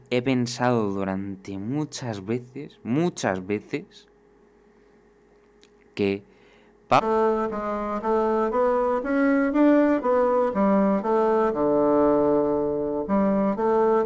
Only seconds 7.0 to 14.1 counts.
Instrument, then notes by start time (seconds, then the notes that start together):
bassoon
7.00 A3
7.50 G#3
8.02 A3
8.50 B3
9.03 C#4
9.53 D4
10.01 B3
10.54 G3
11.02 A3
11.53 D3
13.07 G3
13.56 A3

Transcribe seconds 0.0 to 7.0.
he pensado durante muchas veces, muchas veces, que va